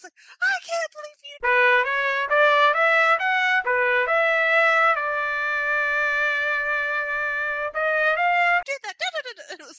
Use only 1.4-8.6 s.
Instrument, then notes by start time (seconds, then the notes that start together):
trumpet
1.42 B4
1.84 C#5
2.29 D5
2.74 E5
3.19 F#5
3.65 B4
4.06 E5
4.95 D5
7.73 D#5
8.16 F5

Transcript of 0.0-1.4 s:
like, "I can't believe you